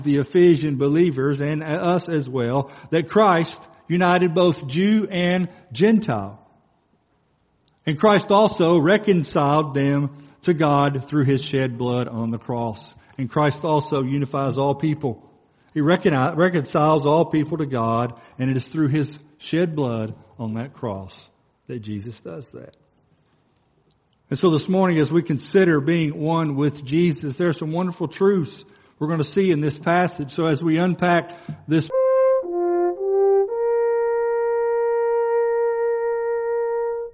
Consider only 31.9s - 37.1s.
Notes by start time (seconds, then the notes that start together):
31.90 C5
32.43 F4
32.96 G4
33.48 A#4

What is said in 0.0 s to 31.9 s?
the Ephesian believers and us as well that Christ united both Jew and Gentile. And Christ also reconciled them to God through his shed blood on the cross. And Christ also unifies all people. He reconciles all people to God, and it is through His shed blood on that cross that Jesus does that. And so this morning, as we consider being one with Jesus, there are some wonderful truths we're going to see in this passage. So as we unpack this